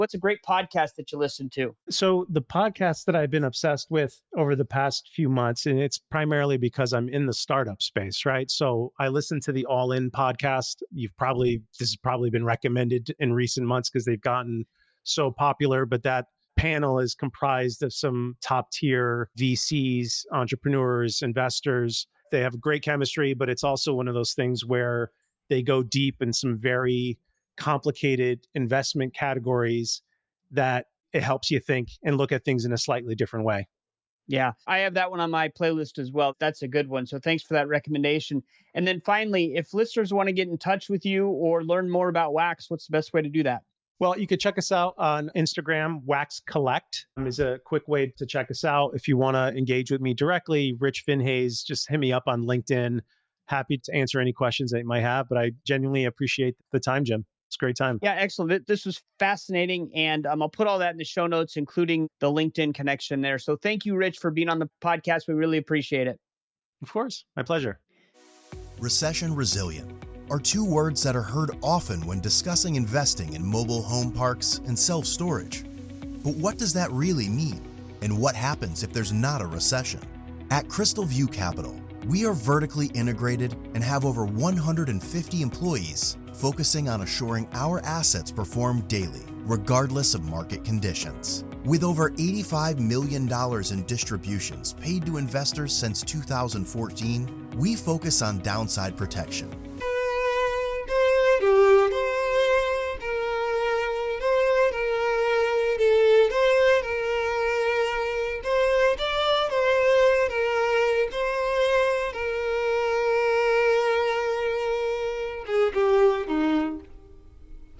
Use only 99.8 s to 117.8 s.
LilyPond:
\new Staff \with { instrumentName = "violin" } { \time 4/4 \tempo 4 = 113 b'2 c''4 g'4 | c''2 ais'2~ | ais'16 c''4 ais'2 a'8.~ | a'16 c''4 ais'2~ ais'8.~ |
ais'16 c''4 d''4 c''4. ais'16~ | ais'4~ ais'16 c''2 ais'8.~ | ais'1~ | ais'4. gis'8 g'4 dis'4 | }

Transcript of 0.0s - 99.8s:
what's a great podcast that you listen to? So the podcast that I've been obsessed with over the past few months, and it's primarily because I'm in the startup space, right? So I listen to the All In podcast. You've probably, this has probably been recommended in recent months because they've gotten so popular, but that panel is comprised of some top tier VCs, entrepreneurs, investors they have great chemistry, but it's also one of those things where they go deep in some very complicated investment categories that it helps you think and look at things in a slightly different way. Yeah, I have that one on my playlist as well. That's a good one. So thanks for that recommendation. And then finally, if listeners want to get in touch with you or learn more about Wax, what's the best way to do that? Well, you can check us out on Instagram. Wax Collect is a quick way to check us out. If you want to engage with me directly, Rich Vinhais, just hit me up on LinkedIn. Happy to answer any questions that you might have, but I genuinely appreciate the time, Jim. It's a great time. Yeah, excellent. This was fascinating. And um, I'll put all that in the show notes, including the LinkedIn connection there. So thank you, Rich, for being on the podcast. We really appreciate it. Of course. My pleasure. Recession resilient are two words that are heard often when discussing investing in mobile home parks and self storage. But what does that really mean? And what happens if there's not a recession? At Crystal View Capital, we are vertically integrated and have over 150 employees focusing on assuring our assets perform daily, regardless of market conditions. With over $85 million in distributions paid to investors since 2014, we focus on downside protection